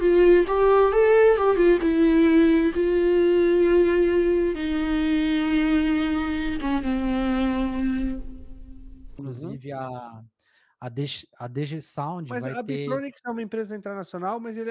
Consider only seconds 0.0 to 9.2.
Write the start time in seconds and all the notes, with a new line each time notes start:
0.00 F4
0.47 G4
0.92 A4
1.37 G4
1.56 F4
1.81 E4
2.74 F4
4.55 D#4
6.61 C#4
6.82 C4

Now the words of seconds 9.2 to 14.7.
Inclusive a, a, DG, a DG Sound Mas a ter Bitronics é uma empresa internacional, mas ele